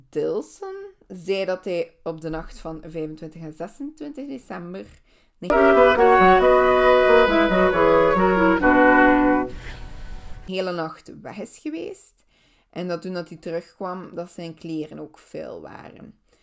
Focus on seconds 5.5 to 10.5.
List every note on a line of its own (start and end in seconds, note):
5.50 5.73 C#4
5.50 5.96 G4
5.50 5.72 A#4
5.50 5.95 E5
5.73 5.95 B3
5.73 5.98 B4
5.95 6.17 A#3
5.95 7.27 F#4
5.95 6.42 C#5
5.95 6.40 F#5
6.19 6.38 F#3
6.38 7.04 B3
6.38 8.17 B4
6.38 7.27 D#5
7.07 7.26 A#3
7.26 7.48 G#3
7.26 7.49 E4
7.26 7.48 E5
7.48 7.71 F#3
7.48 7.72 F#4
7.48 7.70 D#5
7.71 8.14 E3
7.71 8.15 G#4
7.71 8.58 C#5
8.14 8.58 F#3
8.14 8.36 F#4
8.14 8.61 A#4
8.36 8.58 E4
8.58 9.48 B2
8.58 9.46 D4
8.58 9.48 F#4
8.58 9.48 B4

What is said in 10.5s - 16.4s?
hele nacht weg is geweest. En dat toen dat hij terugkwam, dat zijn kleren ook vuil waren.